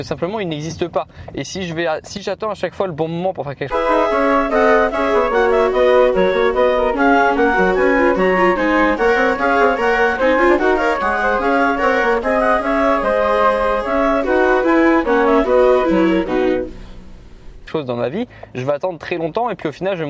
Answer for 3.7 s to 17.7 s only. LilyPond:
<<
  \new Staff \with { instrumentName = "clarinet" } { \time 4/4 \tempo 4 = 148 e''2 fis''4 e''4 | fis''8 e''8 dis''4 cis''4 dis''4 | f''4 fis''4 gis''4 ais''4 | gis''4 fis''4 f''4 fis''4 |
gis''4 fis''8 f''8 fis''4 f''4 | fis''4 gis''8 fis''8 e''4 dis''4~ | dis''4 e''4 fis''4 gis''4 | fis''8 e''8 dis''4 cis''4 b'4 | }
  \new Staff \with { instrumentName = "flute" } { \time 4/4 b'4 cis''4 dis''4 cis''4~ | cis''4 b'4 ais'8 cis''8 b'8 ais'8 | gis'4 ais'4 b'4 cis''4 | c''4 cis''2. |
c''4 ais'8 cis''4 c''8 cis''4~ | cis''4 dis''4 cis''4 c''4~ | c''4 cis''4 b'2 | cis''4 b'4. ais'8 fis'4 | }
  \new Staff \with { instrumentName = "viola" } { \time 4/4 gis'2 a'4 gis'4 | fis'1 | cis'4. fis'4 f'8 fis'8 f'8 | dis'4 ais'4 gis'4 ais'4 |
dis'8 f'8 fis'8 ais'8 gis'2 | ais'4 gis'2.~ | gis'2 fis'4 e'4 | cis'4 fis'4 e'4 dis'4 | }
  \new Staff \with { instrumentName = "bassoon" } { \time 4/4 e'8 dis'8 cis'4 c'4 cis'8 b8 | ais4 b4 fis8 ais8 b4 | cis'4 ais8 fis8 cis'4 fis4 | gis4 ais8 c'8 cis'8 c'8 ais4 |
c'8 cis'16 d'16 dis'4 gis4 cis'4 | c'8 ais8 c'4 cis'4 gis4~ | gis4 cis'4 dis'4 e'4 | ais4 b4 fis4 b,4 | }
>>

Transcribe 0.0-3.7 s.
que simplement il n'existe pas. Et si je vais, si j'attends à chaque fois le bon moment pour faire quelque